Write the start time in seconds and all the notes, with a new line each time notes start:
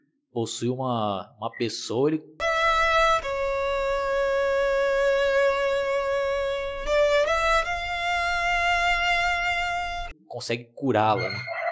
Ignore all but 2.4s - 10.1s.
2.40 E5
3.22 C#5
6.86 D5
7.26 E5
7.64 F5